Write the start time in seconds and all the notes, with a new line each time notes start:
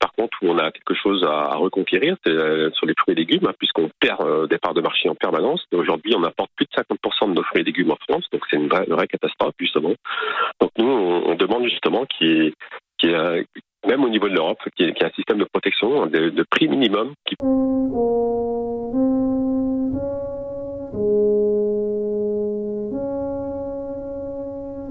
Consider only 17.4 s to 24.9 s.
17.40 C4
17.92 A#3
18.92 C4
19.92 C#4
20.92 G#3
22.90 C#4